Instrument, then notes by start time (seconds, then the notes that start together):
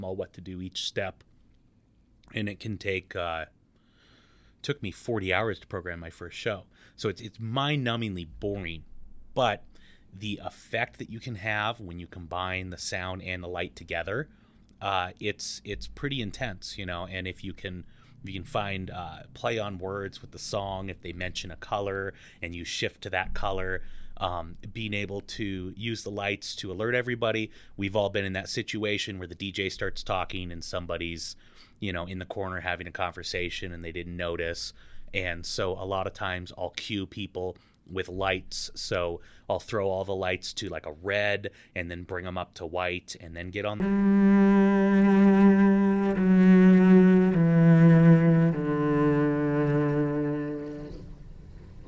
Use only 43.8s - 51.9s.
cello
43.80 G3
46.16 F#3
47.34 E3
48.52 D3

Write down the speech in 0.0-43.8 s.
all what to do each step, and it can take. Uh, took me 40 hours to program my first show. So it's it's mind-numbingly boring but the effect that you can have when you combine the sound and the light together uh, it's it's pretty intense you know and if you can if you can find uh, play on words with the song if they mention a color and you shift to that color um, being able to use the lights to alert everybody. We've all been in that situation where the dj starts talking and somebody's you know in the corner having a conversation and they didn't notice and so a lot of times I'll cue people with lights. So I'll throw all the lights to like a red and then bring them up to white and then get on